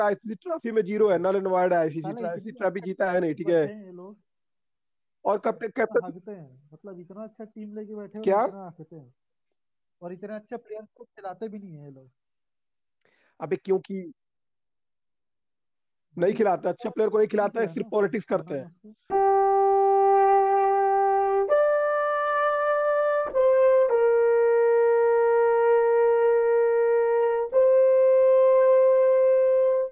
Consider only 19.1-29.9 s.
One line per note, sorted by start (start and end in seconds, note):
19.10 21.48 G4
21.48 23.28 D5
23.33 23.89 C5
23.89 27.49 A#4
27.52 29.92 C5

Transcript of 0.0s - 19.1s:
आईसीसी ट्रॉफी में ज़ीरो है null and void ICC ICC trophy जीता है नहीं ठीक है? और कैप्टन कैप्टन मतलब इतना अच्छा टीम लेके बैठे क्या? और इतने अच्छे प्लेयर्स को खिलाते भी नहीं है ये लोग। अबे क्योंकि नहीं खिलाते अच्छे प्लेयर को नहीं खिलाता है सिर्फ़ पॉलिटिक्स करते हैं।